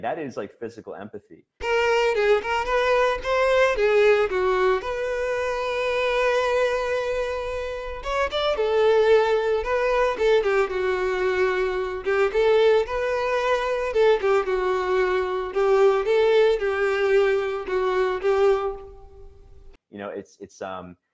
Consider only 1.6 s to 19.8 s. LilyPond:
\new Staff \with { instrumentName = "violin" } { \time 4/4 \tempo 4 = 112 ais'4 gis'8 ais'8 b'4 c''4 | gis'4 fis'4 b'2~ | b'1 | cis''8 d''8 a'2 b'4 |
a'8 g'8 fis'2~ fis'8 g'8 | a'4 b'2 a'8 g'8 | fis'2 g'4 a'4 | g'2 fis'4 g'4 | }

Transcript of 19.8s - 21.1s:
You know, it's it's um